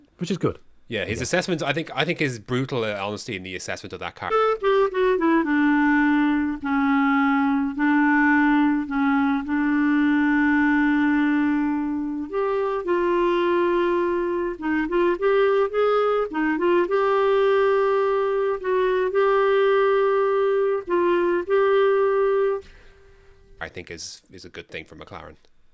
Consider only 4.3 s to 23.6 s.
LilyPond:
\new Staff \with { instrumentName = "clarinet" } { \time 4/4 \tempo 4 = 105 a'8 g'8 fis'8 e'8 d'2 | cis'2 d'2 | cis'4 d'2.~ | d'2 g'4 f'4~ |
f'2 dis'8 f'8 g'4 | gis'4 dis'8 f'8 g'2~ | g'4 fis'4 g'2~ | g'4 f'4 g'2 | }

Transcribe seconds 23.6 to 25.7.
I think is is a good thing for McLaren.